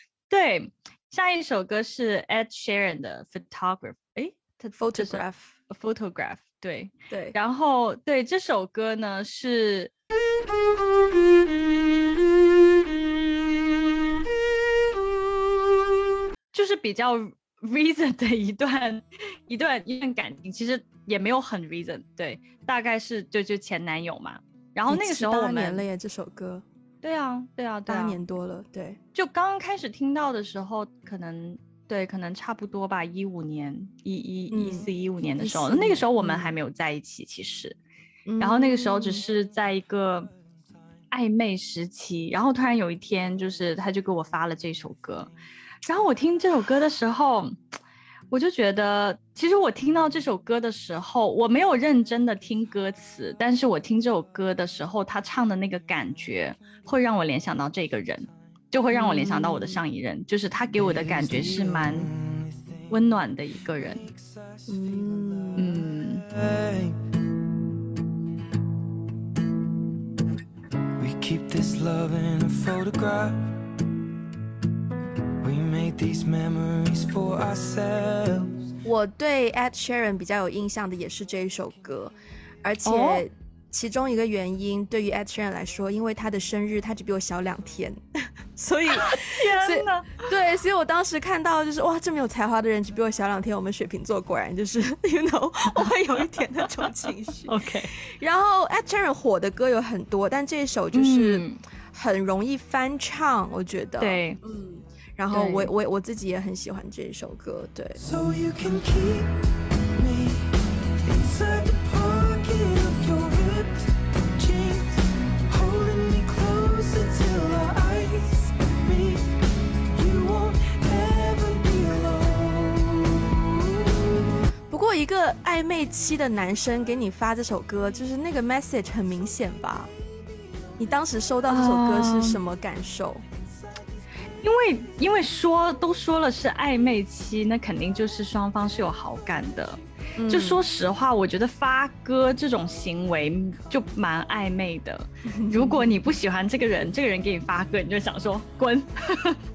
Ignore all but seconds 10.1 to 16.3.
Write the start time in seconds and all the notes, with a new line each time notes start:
10.10 A#4
10.48 G#4
10.77 G4
11.12 F4
11.46 D#4
12.15 F4
12.85 D#4
14.25 A#4
14.93 G4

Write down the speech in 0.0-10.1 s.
对，下一首歌是 Ed Sheeran 的 Photograph，哎，Photograph，Photograph，对对，然后对这首歌呢是。